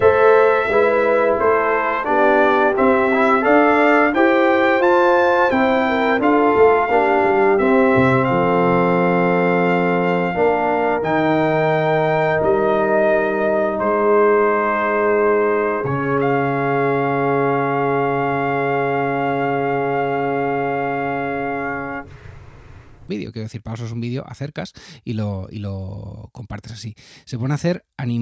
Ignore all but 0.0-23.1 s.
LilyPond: <<
  \new Staff \with { instrumentName = "trumpet" } { \time 4/4 \tempo 4 = 87 e''2 c''4 d''4 | e''4 f''4 g''4 a''4 | g''4 f''2 e''4 | f''1 |
g''2 dis''2 | c''2. cis''8 f''8~ | f''1~ | f''1 | }
  \new Staff \with { instrumentName = "horn" } { \time 4/4 c''4 b'4 a'4 g'4~ | g'4 d''4 c''2~ | c''8 ais'8 a'4 g'2 | a'2. ais'4~ |
ais'1 | gis'1~ | gis'1~ | gis'1 | }
  \new Staff \with { instrumentName = "trombone" } { \time 4/4 a'4 e'2 d'4 | c'8 e'8 a'4 g'4 f'4 | e'4 f'4 d'4 c'4~ | c'2. d'4 |
dis'1~ | dis'2. cis'4~ | cis'1~ | cis'1 | }
  \new Staff \with { instrumentName = "tuba" } { \time 4/4 a4 gis4 a4 b4 | c'4 d'4 e'4 f'4 | c'4 d'8 a8 ais8 g8 c'8 c8 | f2. ais4 |
dis2 g2 | gis2. cis4~ | cis1~ | cis1 | }
>>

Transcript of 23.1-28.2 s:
vídeo. Quiero decir, pausas un vídeo, acercas y lo, y lo compartes así. Se pueden hacer